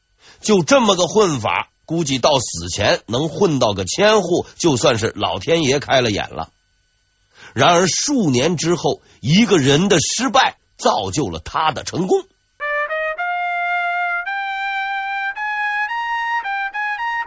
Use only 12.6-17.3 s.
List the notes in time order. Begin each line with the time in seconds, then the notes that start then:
12.60 D5
12.89 D#5
13.17 F5
14.25 G5
15.35 G#5
15.88 A#5
16.43 G5
16.72 G#5
16.98 A#5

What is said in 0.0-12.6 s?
就这么个混法，估计到死前能混到个千户，就算是老天爷开了眼了。然而数年之后，一个人的失败造就了他的成功。